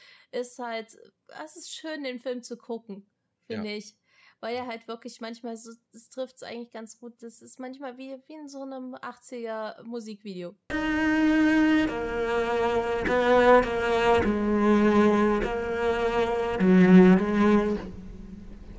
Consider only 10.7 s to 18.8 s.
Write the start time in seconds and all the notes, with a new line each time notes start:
10.70 D#4
11.88 A#3
13.07 B3
13.63 A#3
14.24 G#3
15.43 A#3
16.59 F#3
17.17 G#3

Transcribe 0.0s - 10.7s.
ist halt, es ist schön, den Film zu gucken, finde Ja. ich. Weil er halt wirklich manchmal so, das trifft es eigentlich ganz gut. Das ist manchmal wie, wie in so einem 80er Musikvideo.